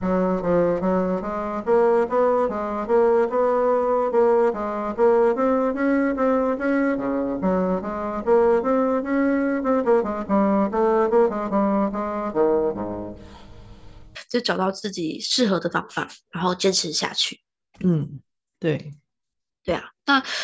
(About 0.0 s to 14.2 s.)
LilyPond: \new Staff \with { instrumentName = "bassoon" } { \time 4/4 \tempo 4 = 146 fis4 f4 fis4 gis4 | ais4 b4 gis4 ais4 | b2 ais4 gis4 | ais4 c'4 cis'4 c'4 |
cis'4 cis4 fis4 gis4 | ais4 c'4 cis'4. c'8 | ais8 gis8 g4 a4 ais8 gis8 | g4 gis4 dis4 gis,4 | }